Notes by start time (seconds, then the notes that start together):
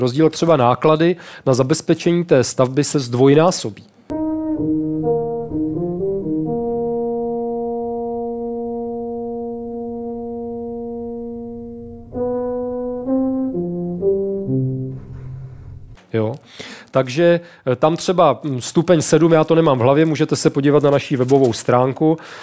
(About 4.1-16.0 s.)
4.10 D#4
4.59 D#3
5.03 A#3
5.50 D#3
5.75 F3
5.98 G3
6.21 D#3
6.45 A#3
12.14 B3
13.05 C4
13.53 F3
14.00 G3
14.46 C3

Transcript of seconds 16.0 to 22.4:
Jo? Takže eh, tam třeba hm, stupeň 7, já to nemám v hlavě, můžete se podívat na naší webovou stránku